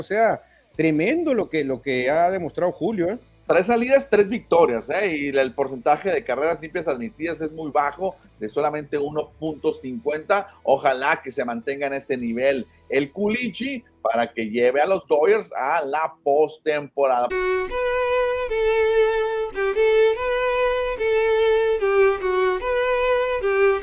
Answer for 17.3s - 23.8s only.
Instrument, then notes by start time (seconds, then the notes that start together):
violin
17.30 F#4
17.70 B4
18.48 A4
19.54 G4
19.75 A4
20.15 B4
20.98 A4
21.79 G4
22.20 F#4
22.60 B4
23.41 G4